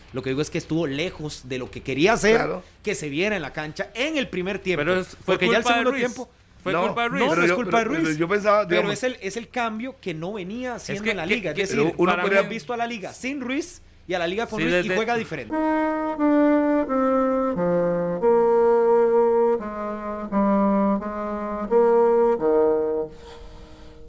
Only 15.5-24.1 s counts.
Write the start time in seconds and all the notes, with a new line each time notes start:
15.50 D#4
16.17 D4
16.87 C4
17.55 F3
18.20 A#3
19.59 G#3
20.31 G3
20.99 G#3
21.69 A#3
22.38 D#3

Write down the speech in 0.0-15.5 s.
Lo que digo es que estuvo lejos de lo que quería hacer, Claro. que se viera en la cancha en el primer tiempo. Pero es- fue porque ya el de segundo Ruiz. tiempo Fue No, culpa de Ruiz. No, Pero no es yo- culpa de Ruiz. pero yo pensaba, pero es el, es el cambio que no venía haciendo que- en la liga. que- es decir, uno podría- hemos visto a la liga sin Ruiz y a la liga con Sí, Ruiz desde- y juega diferente.